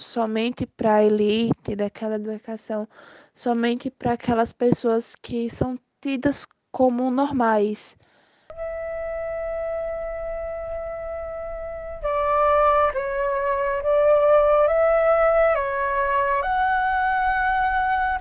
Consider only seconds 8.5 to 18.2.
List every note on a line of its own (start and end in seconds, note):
8.50 12.03 E5
12.03 12.91 D5
12.94 13.82 C#5
13.82 14.67 D5
14.67 15.55 E5
15.55 16.42 C#5
16.42 18.18 F#5